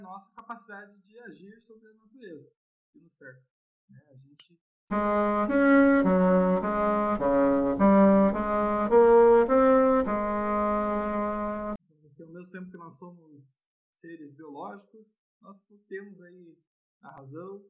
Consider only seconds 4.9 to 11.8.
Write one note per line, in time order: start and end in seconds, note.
4.91 5.48 G#3
5.48 6.04 C#4
6.04 6.61 F#3
6.61 7.18 G#3
7.18 7.75 C#3
7.78 8.32 G3
8.32 8.89 G#3
8.89 9.46 A#3
9.47 10.04 C4
10.06 11.76 G#3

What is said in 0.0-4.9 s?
nossa capacidade de agir sobre a natureza que nos. Né? A gente,